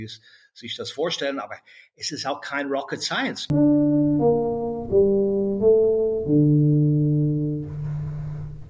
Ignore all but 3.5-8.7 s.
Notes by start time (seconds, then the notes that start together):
3.50 D4
4.19 A#3
4.90 G3
5.60 A3
6.26 D3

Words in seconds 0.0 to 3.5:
es, sich das vorstellen. Aber es ist auch kein Rocket Science.